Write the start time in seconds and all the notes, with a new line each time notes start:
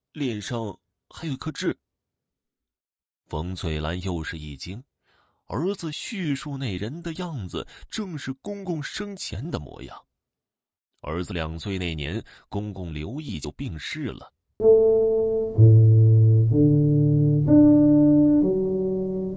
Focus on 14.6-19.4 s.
14.60 A3
15.56 A2
16.51 D3
17.47 D4
18.41 F#3